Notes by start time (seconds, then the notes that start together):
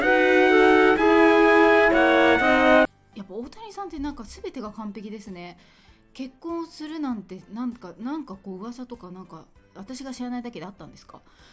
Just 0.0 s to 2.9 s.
0.00 D#4 F#4 B4 F#5
0.50 A4
0.96 E4 G#4 G#5
1.90 A#3 C#5 F#5
2.39 C4 D#4 D#5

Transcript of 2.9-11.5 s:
やっぱ大谷さんってなんか全てが完璧ですね。結婚するなんてなんかなんかこう噂とかなんか私が知らないだけであったんですか？